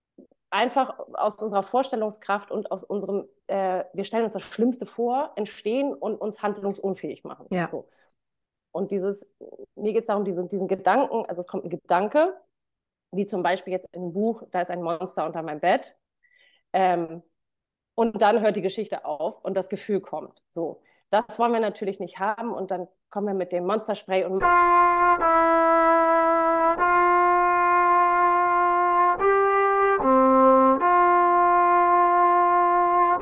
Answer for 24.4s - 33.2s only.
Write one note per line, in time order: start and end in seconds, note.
24.41 25.20 F4
25.20 26.78 E4
26.78 29.18 F4
29.20 30.00 G4
30.02 30.80 C4
30.80 33.20 F4